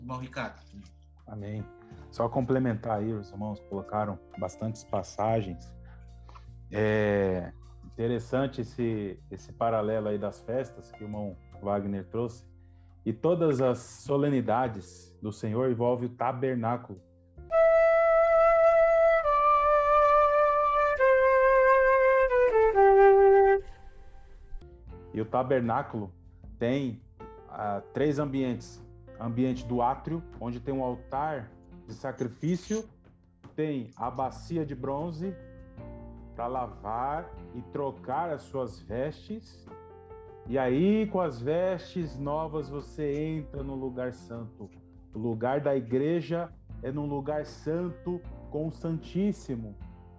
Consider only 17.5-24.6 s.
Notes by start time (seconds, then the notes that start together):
17.50 E5
19.23 D5
20.98 C5
22.29 B4
22.51 A4
22.73 G4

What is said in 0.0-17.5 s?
Irmão Ricardo. Amém. Só complementar aí, os irmãos colocaram bastantes passagens. É interessante esse, esse paralelo aí das festas que o irmão Wagner trouxe. E todas as solenidades do Senhor envolvem o tabernáculo.